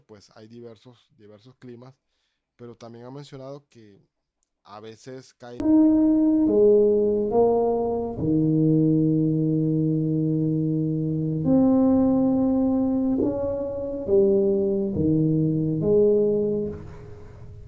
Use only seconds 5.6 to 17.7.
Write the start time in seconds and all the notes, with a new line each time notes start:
5.60 D#4
6.47 G#3
7.30 A#3
8.18 D#3
11.44 C4
13.21 C#4
14.07 G3
14.95 D#3
15.81 G#3